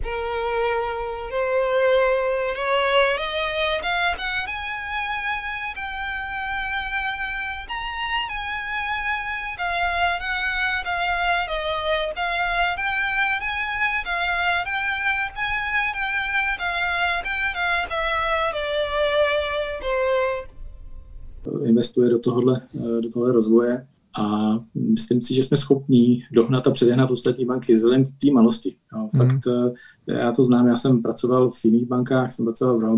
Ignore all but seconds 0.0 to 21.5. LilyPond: \new Staff \with { instrumentName = "violin" } { \time 4/4 \tempo 4 = 94 ais'2 c''2 | cis''4 dis''4 f''8 fis''8 gis''4~ | gis''4 g''2. | ais''4 gis''2 f''4 |
fis''4 f''4 dis''4 f''4 | g''4 gis''4 f''4 g''4 | gis''4 g''4 f''4 g''8 f''8 | e''4 d''2 c''4 | }